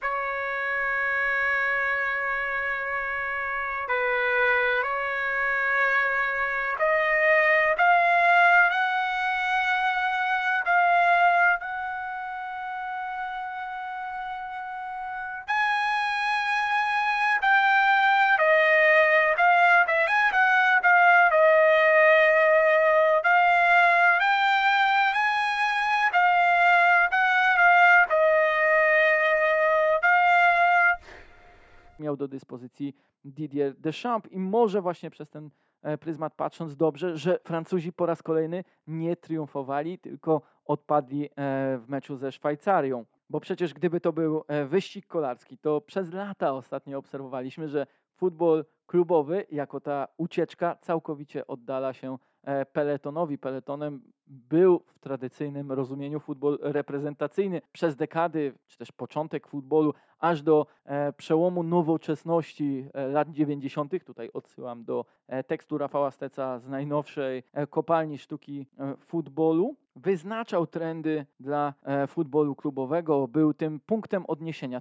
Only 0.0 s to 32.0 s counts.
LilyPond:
\new Staff \with { instrumentName = "trumpet" } { \time 4/4 \tempo 4 = 62 cis''1 | b'4 cis''2 dis''4 | f''4 fis''2 f''4 | fis''1 |
gis''2 g''4 dis''4 | f''8 e''16 gis''16 fis''8 f''8 dis''2 | f''4 g''4 gis''4 f''4 | fis''8 f''8 dis''2 f''4 | }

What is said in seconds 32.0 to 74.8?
miał do dyspozycji Didier Deschamps. I może właśnie przez ten e, pryzmat patrząc dobrze, że Francuzi po raz kolejny nie triumfowali, tylko odpadli w meczu ze Szwajcarią. Bo przecież gdyby to był e, wyścig kolarski, to przez lata ostatnio obserwowaliśmy, że futbol klubowy, jako ta ucieczka, całkowicie oddala się e, peletonowi. Peletonem był w tradycyjnym rozumieniu futbol reprezentacyjny przez dekady, czy też początek futbolu, aż do e, przełomu nowoczesności lat 90. Tutaj odsyłam do tekstu Rafała Steca z najnowszej kopalni sztuki futbolu wyznaczał trendy dla e, futbolu klubowego, był tym punktem odniesienia.